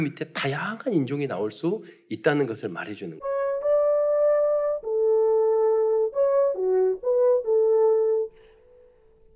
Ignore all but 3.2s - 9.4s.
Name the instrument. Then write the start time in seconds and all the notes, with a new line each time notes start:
horn
3.20 C#5
3.61 D5
4.83 A4
6.12 C#5
6.54 F#4
7.03 B4
7.44 A4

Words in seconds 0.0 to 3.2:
밑에 다양한 인종이 나올 수 있다는 것을 말해주는